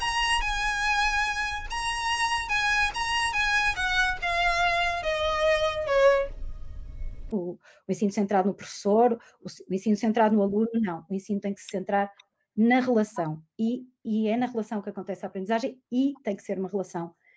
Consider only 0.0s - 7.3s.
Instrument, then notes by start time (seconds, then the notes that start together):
violin
0.00 A#5
0.41 G#5
1.70 A#5
2.48 G#5
2.94 A#5
3.33 G#5
3.76 F#5
4.21 F5
5.03 D#5
5.86 C#5